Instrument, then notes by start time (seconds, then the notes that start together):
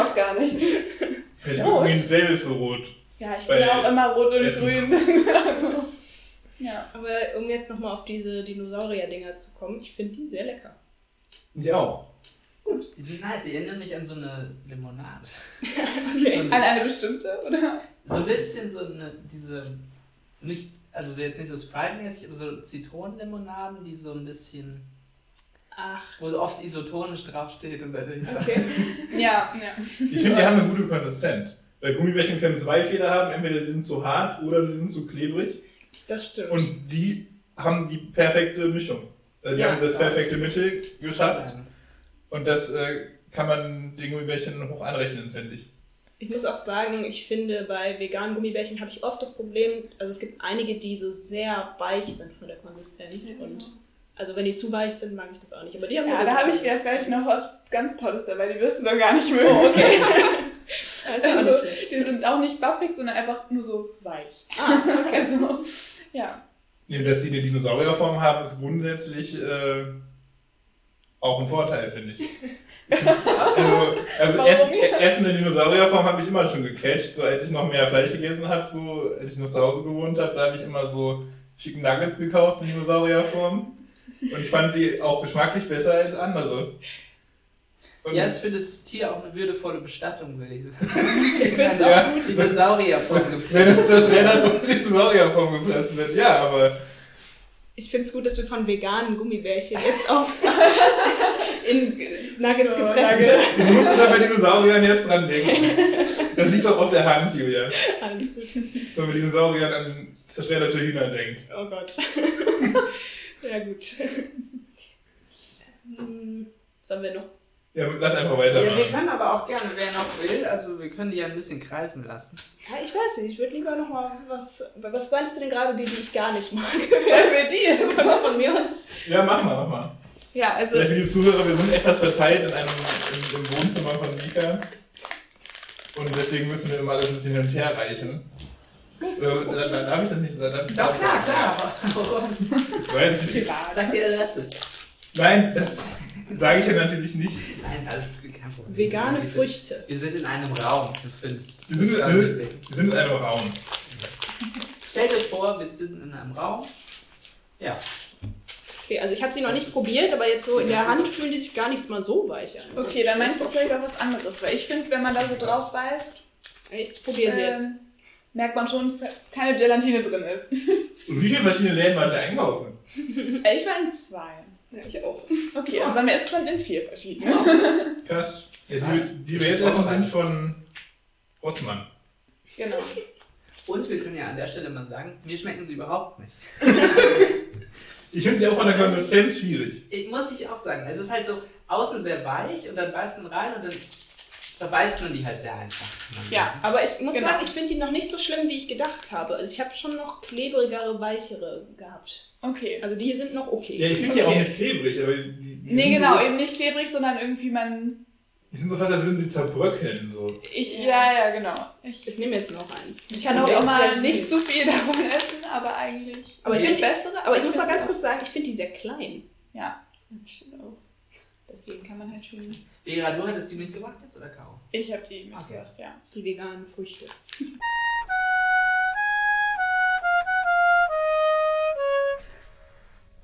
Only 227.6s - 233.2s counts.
clarinet
227.60 A#5
228.08 F#5
228.94 G#5
229.56 F#5
230.01 F5
230.25 F#5
230.44 F5
230.88 D#5
231.75 C#5